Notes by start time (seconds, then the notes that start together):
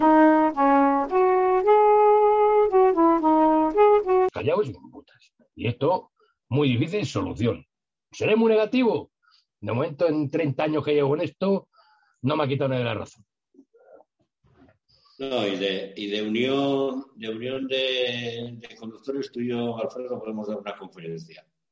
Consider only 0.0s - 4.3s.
0.00 D#4
0.53 C#4
1.09 F#4
1.63 G#4
2.68 F#4
2.93 E4
3.20 D#4
3.74 G#4
4.03 F#4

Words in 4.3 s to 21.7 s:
callados y con putas. Y esto, muy difícil solución. ¿Seré muy negativo? De momento, en 30 años que llevo en esto, no me ha quitado nadie la razón. No, y de, y de unión, de unión de, conductores, tú y yo, Alfredo, podemos dar una conferencia.